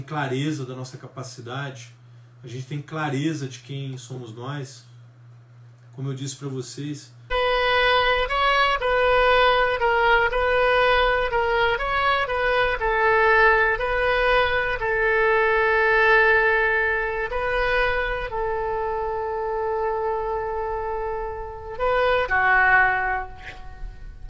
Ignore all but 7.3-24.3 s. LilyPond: \new Staff \with { instrumentName = "oboe" } { \time 4/4 \tempo 4 = 120 b'2 cis''4 b'4~ | b'4 ais'4 b'2 | ais'4 cis''4 b'4 a'4~ | a'4 b'2 a'4~ |
a'1 | b'2 a'2~ | a'1~ | a'4 b'4 fis'2 | }